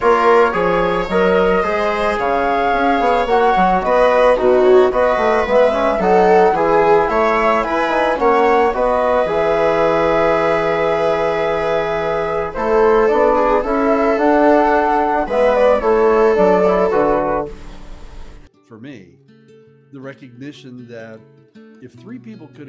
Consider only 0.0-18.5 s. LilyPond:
<<
  \new Staff \with { instrumentName = "flute" } { \time 4/4 \tempo 4 = 110 cis''2 dis''2 | f''2 fis''4 dis''4 | b'8 cis''8 dis''4 e''4 fis''4 | gis''4 e''4 gis''4 fis''4 |
dis''4 e''2.~ | e''2. c''4 | d''4 e''4 fis''2 | e''8 d''8 cis''4 d''4 b'4 | }
  \new Staff \with { instrumentName = "viola" } { \time 4/4 ais'4 cis''2 c''4 | cis''2. b'4 | fis'4 b'2 a'4 | gis'4 cis''4 b'4 cis''4 |
b'1~ | b'2. a'4~ | a'8 gis'8 a'2. | b'4 a'2. | }
  \new Staff \with { instrumentName = "trombone" } { \time 4/4 f'4 gis'4 ais'4 gis'4~ | gis'2 fis'2 | dis'4 fis'4 b8 cis'8 dis'4 | e'2~ e'8 dis'8 cis'4 |
fis'4 gis'2.~ | gis'2. e'4 | d'4 e'4 d'2 | b4 e'4 d'8 e'8 fis'4 | }
  \new Staff \with { instrumentName = "bassoon" } { \time 4/4 ais4 f4 fis4 gis4 | cis4 cis'8 b8 ais8 fis8 b4 | b,4 b8 a8 gis4 fis4 | e4 a4 e'4 ais4 |
b4 e2.~ | e2. a4 | b4 cis'4 d'2 | gis4 a4 fis4 d4 | }
>>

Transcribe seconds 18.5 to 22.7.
for me. The recognition that if three people could